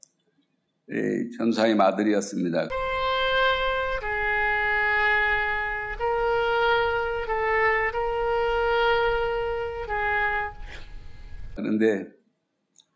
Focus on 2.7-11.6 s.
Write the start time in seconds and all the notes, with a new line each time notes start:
2.70 C5
4.01 G#4
5.99 A#4
7.27 A4
7.93 A#4
9.87 G#4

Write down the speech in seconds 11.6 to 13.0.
그런데